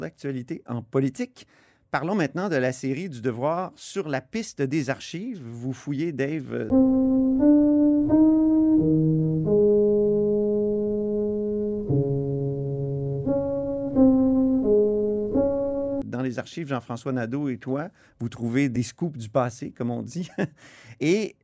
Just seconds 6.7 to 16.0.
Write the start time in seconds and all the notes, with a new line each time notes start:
6.70 C4
7.39 D4
8.09 D#4
8.78 D#3
9.45 G#3
11.88 C#3
13.25 C#4
13.95 C4
14.62 G#3
15.33 C#4